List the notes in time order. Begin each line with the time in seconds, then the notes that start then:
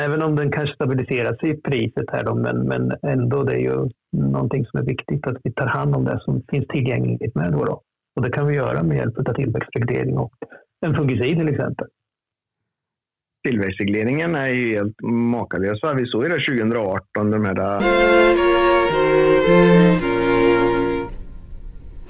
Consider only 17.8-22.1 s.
17.80 A3 F4 C5 F5
18.34 A#3 A#4 C#5
18.89 D#3 F#4 C5
19.41 F3 F4 A4
19.73 D#4
19.98 A#2 C#4 F4 A#4